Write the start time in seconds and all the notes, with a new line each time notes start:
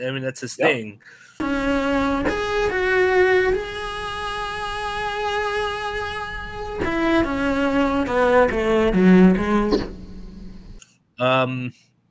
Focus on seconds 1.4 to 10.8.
1.40 C#4
2.28 G#4
2.70 F#4
3.52 G#4
6.84 E4
7.24 C#4
8.06 B3
8.51 A3
8.92 F#3
9.36 G#3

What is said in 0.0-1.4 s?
I mean, that's his Yep. thing.